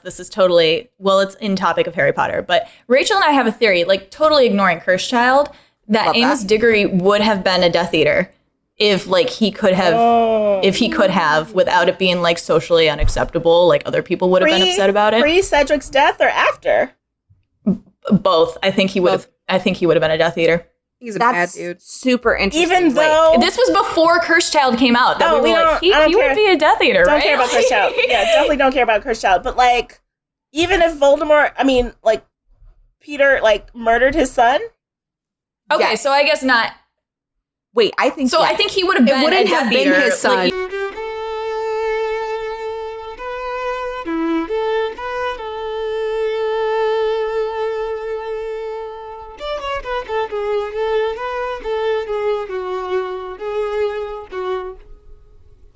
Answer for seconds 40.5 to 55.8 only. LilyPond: \new Staff \with { instrumentName = "violin" } { \time 4/4 \tempo 4 = 135 fis'8 g'8 a'2.~ | a'2 b'2 | e'4 a'4 b'4 a'4~ | a'1~ |
a'1 | d''8 cis''8 b'8 a'8 gis'4 a'4 | b'4 a'4 gis'4 fis'4~ | fis'4 gis'2 fis'4 | }